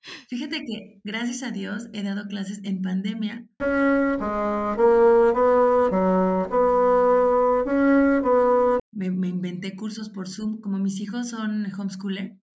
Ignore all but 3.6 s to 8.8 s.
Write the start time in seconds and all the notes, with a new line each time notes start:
3.60 C#4
4.20 G#3
4.76 A#3
5.33 B3
5.90 F#3
6.50 B3
7.64 C#4
8.22 B3